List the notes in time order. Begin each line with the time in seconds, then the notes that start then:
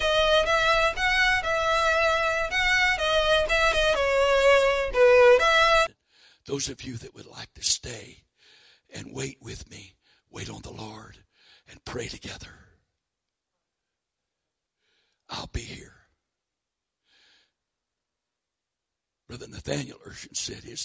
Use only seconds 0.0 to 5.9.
0.00 D#5
0.45 E5
0.96 F#5
1.42 E5
2.50 F#5
2.98 D#5
3.49 E5
3.73 D#5
3.94 C#5
4.93 B4
5.39 E5